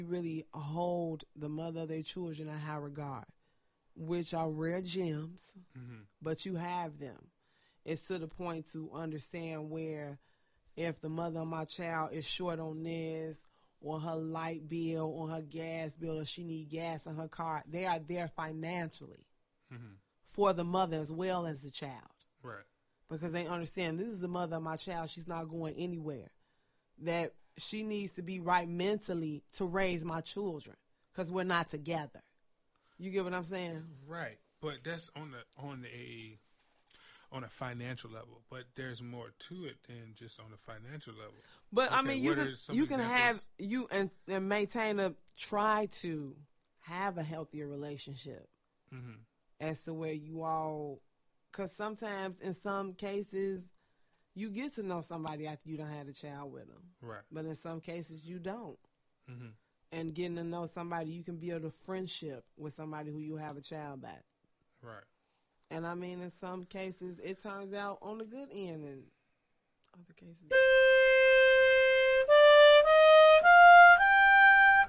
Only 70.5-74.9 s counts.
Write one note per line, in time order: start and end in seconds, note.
70.51 72.26 C5
72.27 72.83 D5
72.83 73.42 D#5
73.42 73.98 F5
73.98 74.85 G5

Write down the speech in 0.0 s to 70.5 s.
really hold the mother of their children in high regard, which are rare gems, Mhm. but you have them. It's to the point to understand where if the mother of my child is short on this or her light bill or her gas bill or she need gas in her car, they are there financially Mhm. for the mother as well as the child Right. because they understand this is the mother of my child. She's not going anywhere. That she needs to be right mentally to raise my children because we're not together. You get what I'm saying? Right. But that's on the on a on a financial level. But there's more to it than just on a financial level. But I mean, you can you can have you and, and maintain a try to have a healthier relationship Mm-hmm. as to where you all, because sometimes in some cases you get to know somebody after you don't have a child with them, Right. but in some cases you don't. Mm-hmm. And getting to know somebody, you can build a friendship with somebody who you have a child by. Right. And I mean, in some cases, it turns out on the good end, and other cases